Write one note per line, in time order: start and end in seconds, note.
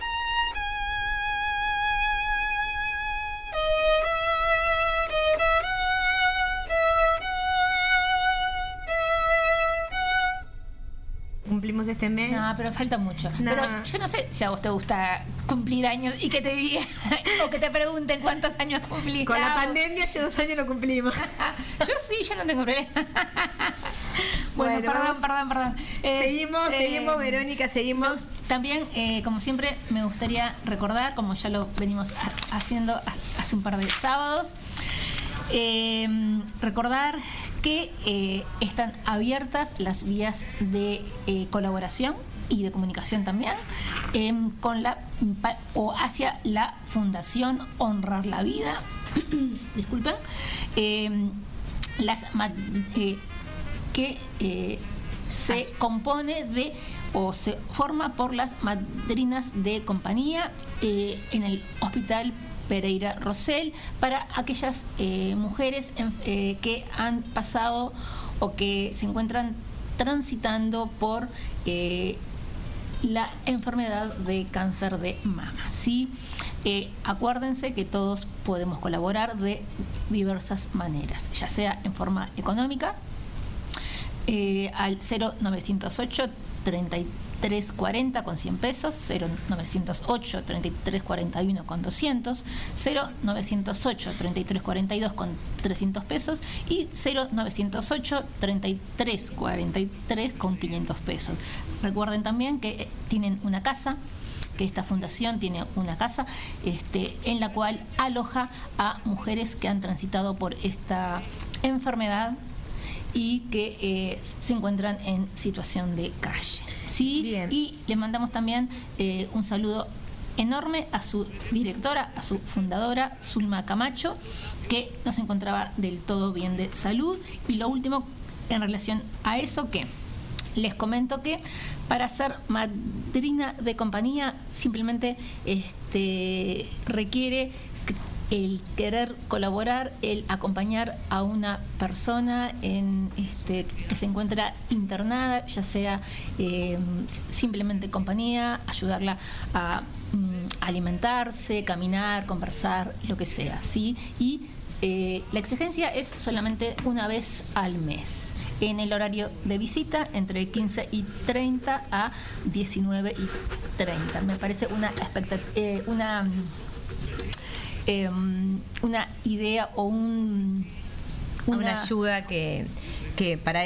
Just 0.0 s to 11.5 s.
0.00 0.52 A#5
0.54 3.52 G#5
3.52 4.04 D#5
4.04 5.08 E5
5.10 5.36 D#5
5.38 5.62 E5
5.62 6.67 F#5
6.69 7.20 E5
7.20 8.86 F#5
8.86 9.90 E5
9.90 10.42 F#5